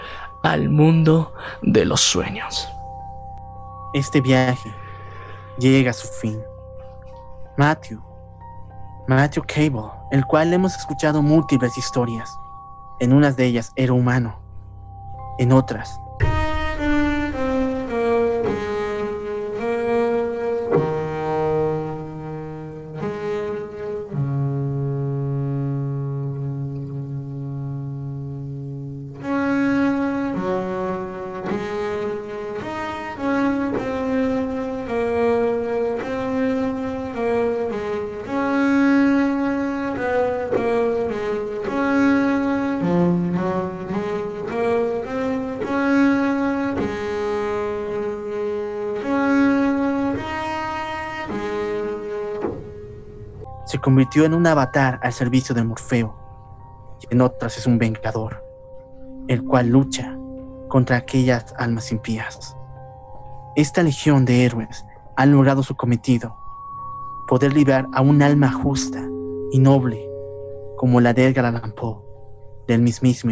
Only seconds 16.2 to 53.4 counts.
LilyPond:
\new Staff \with { instrumentName = "double bass" } { \time 4/4 \tempo 4 = 53 dis'8 d'8 c'8 ais8 gis4 ais4 | dis2 gis4 cis4~ | cis2.~ cis8 cis'8~ | cis'8 fis4 gis4 dis'8 cis'8 c'8~ |
c'8 ais4 c'4 ais8 gis8 cis'8~ | cis'4 b8 ais8 gis8 cis'4 f8 | fis8 gis8 ais8 c'8 cis'4 gis4~ | gis4 cis'4 dis'4 gis4 | }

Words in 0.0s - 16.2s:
al mundo de los sueños. Este viaje llega a su fin. Matthew, Matthew Cable, el cual hemos escuchado múltiples historias. En unas de ellas era humano, en otras